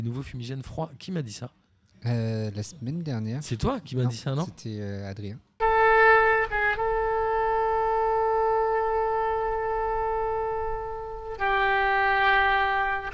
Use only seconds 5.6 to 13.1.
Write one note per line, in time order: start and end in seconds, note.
5.60 6.47 A4
6.50 6.77 G#4
6.77 11.38 A4
11.38 13.11 G4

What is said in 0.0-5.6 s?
nouveaux fumigènes froids? Qui m'a dit ça? Euh, la semaine dernière. C'est toi qui m'as dit ça, non C'était euh, Adrien.